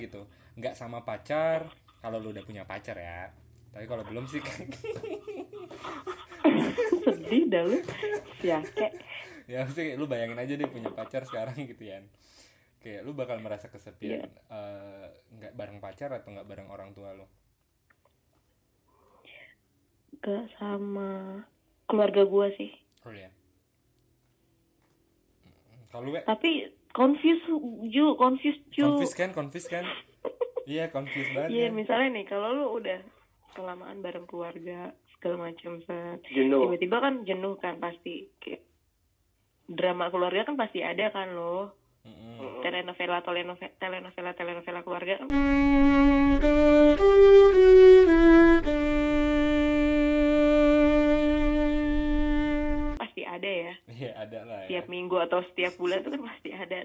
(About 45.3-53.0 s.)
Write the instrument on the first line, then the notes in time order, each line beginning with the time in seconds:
viola
45.30 C#4
46.42 D4
46.98 G4
47.52 F#4
48.06 E4
48.64 D4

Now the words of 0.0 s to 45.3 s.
gitu? Nggak sama pacar, kalau lu udah punya pacar ya. Tapi kalau belum sih, sedih dah lu ya kayak ya sih lu bayangin aja deh punya pacar sekarang gitu ya. Kayak lu bakal merasa kesepian, eh, nggak bareng pacar atau nggak bareng orang tua lu? juga sama keluarga gue sih. Oh ya. Kalau Tapi confused ju, confused ju. confused kan, confused kan? Iya, confused banget. Iya, kan? misalnya nih kalau lu udah kelamaan bareng keluarga segala macam. Tiba-tiba kan jenuh kan pasti. Kayak drama keluarga kan pasti ada kan lo. Mm-mm. Telenovela, telenovela, telenovela, telenovela keluarga kan